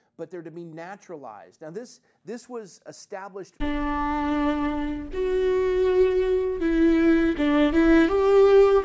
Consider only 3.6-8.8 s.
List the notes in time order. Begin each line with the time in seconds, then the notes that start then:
3.60 D4
5.13 F#4
6.60 E4
7.37 D4
7.72 E4
8.08 G4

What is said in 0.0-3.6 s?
but they're to be naturalized. Now, this, this was established